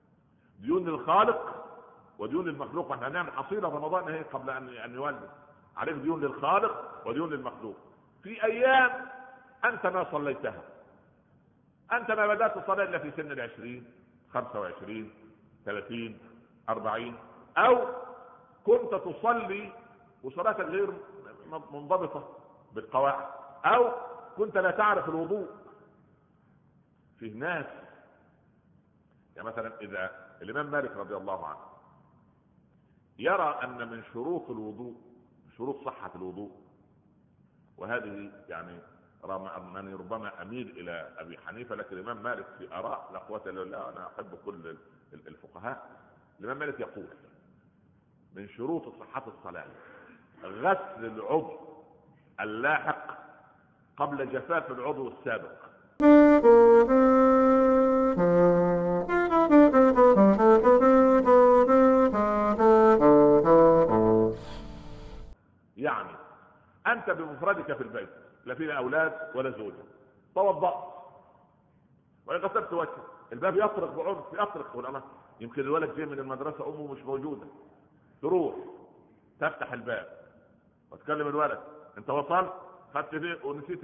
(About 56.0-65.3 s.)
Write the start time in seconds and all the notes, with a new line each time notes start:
56.00 D4
56.42 A#3
56.86 C4
58.16 F3
59.08 F4
59.29 E4
59.48 D4
59.71 C4
59.94 B3
60.14 G3
60.36 A3
60.62 B3
60.79 C4
61.24 B3
61.66 C4
62.12 G#3
62.57 A3
62.98 D3
63.43 E3
63.87 A2